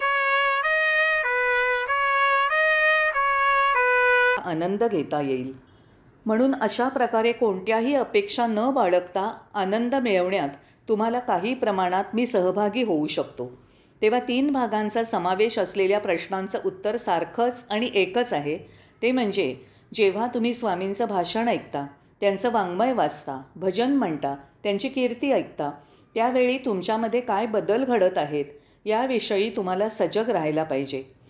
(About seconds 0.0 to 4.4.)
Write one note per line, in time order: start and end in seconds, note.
0.00 0.62 C#5
0.62 1.23 D#5
1.23 1.86 B4
1.87 2.49 C#5
2.49 3.12 D#5
3.13 3.74 C#5
3.74 4.37 B4